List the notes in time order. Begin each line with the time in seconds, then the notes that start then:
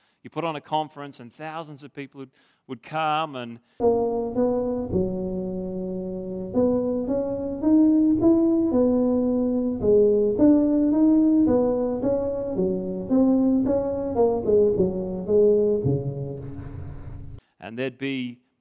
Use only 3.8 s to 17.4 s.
3.80 A#3
4.35 B3
4.92 F#3
6.53 B3
7.07 C#4
7.62 D#4
8.21 E4
8.71 B3
9.81 G#3
10.38 D4
10.91 D#4
11.46 B3
12.02 C#4
12.55 F#3
13.09 C4
13.65 C#4
14.15 A#3
14.45 G#3
14.77 F#3
15.26 G#3
15.84 C#3